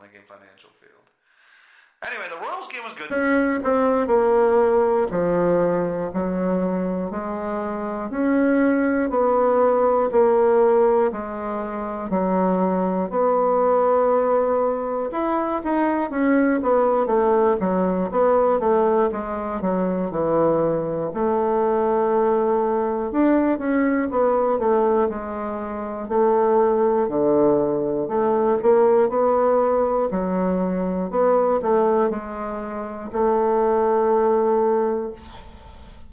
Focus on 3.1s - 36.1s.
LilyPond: \new Staff \with { instrumentName = "bassoon" } { \time 4/4 \tempo 4 = 60 cis'8 c'8 ais4 f4 fis4 | gis4 cis'4 b4 ais4 | gis4 fis4 b2 | e'8 dis'8 cis'8 b8 a8 fis8 b8 a8 |
gis8 fis8 e4 a2 | d'8 cis'8 b8 a8 gis4 a4 | d4 a8 ais8 b4 fis4 | b8 a8 gis4 a2 | }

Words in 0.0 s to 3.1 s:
Lincoln Financial Field. Anyway, the Royals game was good.